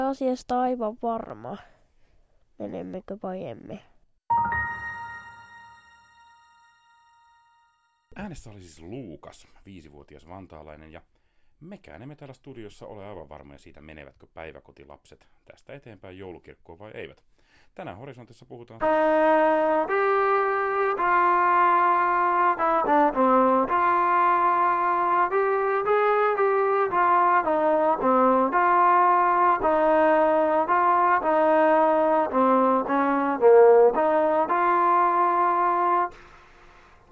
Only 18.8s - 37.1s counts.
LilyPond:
\new Staff \with { instrumentName = "trombone" } { \time 4/4 \tempo 4 = 111 dis'2 g'2 | f'2. e'8 d'8 | c'4 f'2. | g'4 gis'4 g'4 f'4 |
dis'4 c'4 f'2 | dis'2 f'4 dis'4~ | dis'4 c'4 cis'4 ais4 | dis'4 f'2. | }